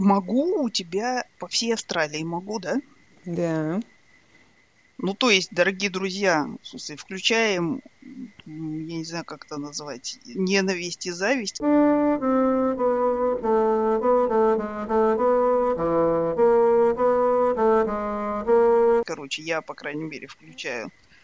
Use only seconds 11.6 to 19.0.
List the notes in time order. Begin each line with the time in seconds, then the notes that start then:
11.60 D4
12.19 C4
12.76 B3
13.42 A3
14.00 B3
14.28 A3
14.57 G#3
14.87 A3
15.16 B3
15.76 E3
16.36 A#3
16.95 B3
17.55 A3
17.85 G#3
18.45 A#3